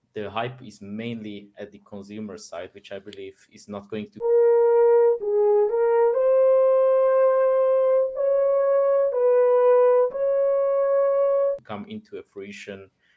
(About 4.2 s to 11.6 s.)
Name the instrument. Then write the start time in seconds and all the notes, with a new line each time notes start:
horn
4.20 A#4
5.21 G#4
5.69 A#4
6.14 C5
8.15 C#5
9.12 B4
10.11 C#5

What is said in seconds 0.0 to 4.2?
The hype is mainly at the consumer side, which I believe is not going to